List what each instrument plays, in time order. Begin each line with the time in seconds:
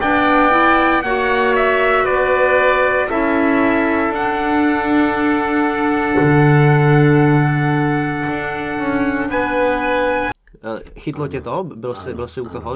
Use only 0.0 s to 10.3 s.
0.00 double bass B3, clarinet D4, oboe D5, trumpet G5
0.50 clarinet E4
1.02 double bass A#3, clarinet F#4, oboe C#5, trumpet F#5
1.55 trumpet E5
2.04 double bass B3, oboe B4, trumpet D5
3.08 double bass C#4, clarinet E4, oboe A4, trumpet E5
4.09 double bass D4, clarinet D4, trumpet F#5
6.20 double bass D3
8.29 double bass D4
8.78 double bass C#4
9.28 double bass B3, oboe B4, trumpet G#5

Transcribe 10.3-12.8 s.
Eh, Chytlo tě to? Byl jsi, byl jsi u toho?